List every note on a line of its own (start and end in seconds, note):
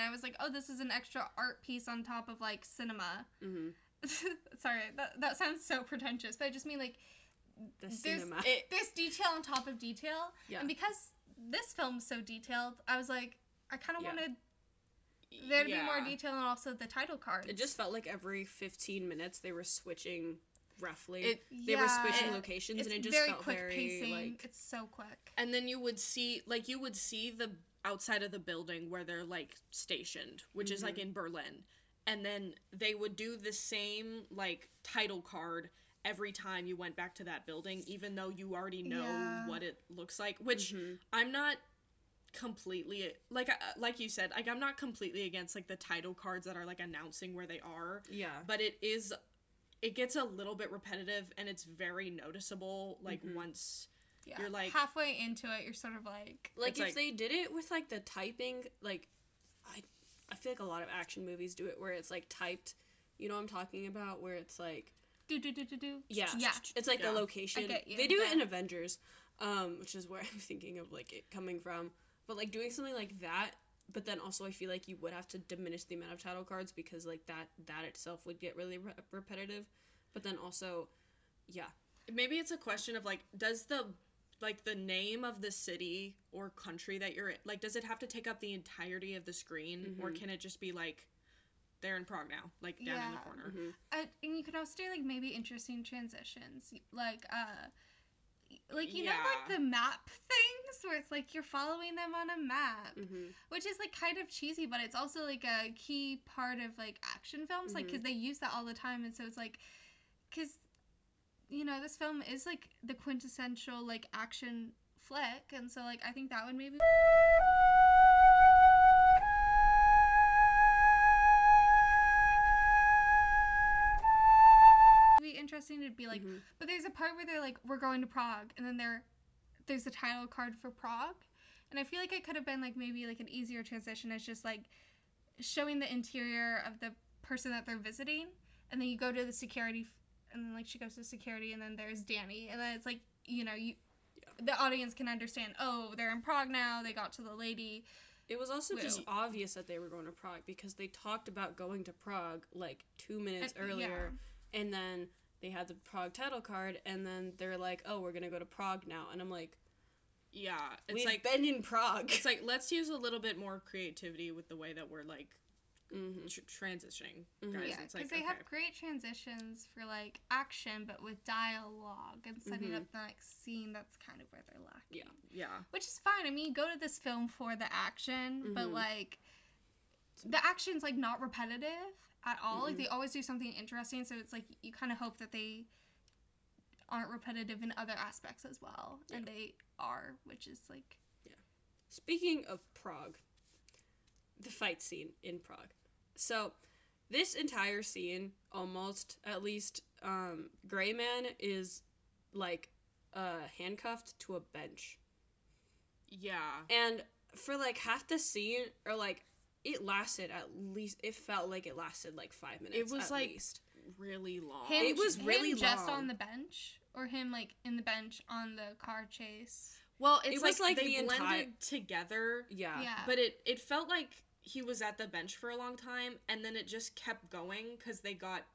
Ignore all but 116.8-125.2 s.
116.80 117.39 E5
117.39 119.19 F#5
119.20 124.00 G#5
124.02 125.18 A5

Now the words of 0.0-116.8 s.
I was like, oh this is an extra art piece on top of like cinema. hmm Sorry, that that sounds so pretentious, but I just mean like The There's- cinema. It, there's detail on top of detail. Yeah. And because this film's so detailed, I was like, I kind of Yeah. wanted there to be more detail and also the title cards. It just felt like every 15 minutes they were switching roughly. It- they were switching it- locations and it just very felt quick very pacing. like it's so quick. and then you would see like you would see the outside of the building where they're like stationed which is Mm-hmm. like in berlin and then they would do the same like title card every time you went back to that building even though you already know Yeah. what it looks like which Mm-hmm. i'm not completely like uh, like you said like i'm not completely against like the title cards that are like announcing where they are yeah. but it is it gets a little bit repetitive and it's very noticeable like Mm-hmm. once Yeah. You're like- halfway into it, you're sort of like Like if like- they did it with like the typing, like I I feel like a lot of action movies do it where it's like typed. You know what I'm talking about? Where it's like do do do do do. yeah, Yeah. it's like Yeah. the location. I get you, They do it in Avengers, um, which is where I'm thinking of like it coming from. But like doing something like that, but then also I feel like you would have to diminish the amount of title cards because like that that itself would get really re- repetitive. But then also, yeah, maybe it's a question of like does the like the name of the city or country that you're in like does it have to take up the entirety of the screen or can it just be like they're in prague now like down in the Yeah. corner Uh, and you could also do like maybe interesting transitions, like uh, like you know like the map things where it's like you're following them on a map, Mhm. which is like kind of cheesy, but it's also like a key part of like action films, like because they use that all the time, and so it's like, because you know this film is like the quintessential like action flick and so like i think that would maybe